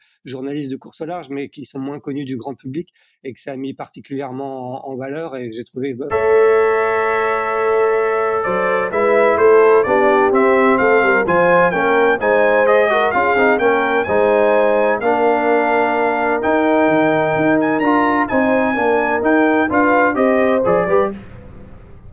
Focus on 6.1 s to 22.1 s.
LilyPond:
<<
  \new Staff \with { instrumentName = "trumpet" } { \time 4/4 \tempo 4 = 128 e''1~ | e''4 d''4 e''4 c''4 | d''4 e''4 f''4 gis''4 | g''4 gis''4 dis''4 f''4 |
g''4 gis''2 f''4~ | f''2 g''2~ | g''8 gis''8 ais''4 gis''2 | g''4 f''4 dis''4 d''4 | }
  \new Staff \with { instrumentName = "horn" } { \time 4/4 cis''1~ | cis''4 c''4 b'4 a'4 | g'2 a'8 ais'8 c''4 | ais'4 c''4. ais'8 gis'4 |
ais'4 c''2 ais'4~ | ais'1~ | ais'2 c''4 ais'4~ | ais'4 b'4 c''4. b'8 | }
  \new Staff \with { instrumentName = "trombone" } { \time 4/4 a'1~ | a'2 e'2 | d'4 c'2 f'4 | cis'4 dis'4 gis'8 fis'8 f'8 dis'8 |
cis'4 dis'2 d'4~ | d'2 dis'2~ | dis'4 f'4 dis'4 d'4 | dis'4 f'4 g'4 gis'8 g'8 | }
  \new Staff \with { instrumentName = "tuba" } { \time 4/4 a1~ | a4 fis4 gis4 a4 | b4 c'4 a8 g8 f4 | ais4 gis2 cis'8 c'8 |
ais4 gis2 ais4~ | ais2 dis'4 dis4 | dis'4 d'4 c'4 ais4 | dis'4 d'4 c'4 f8 g8 | }
>>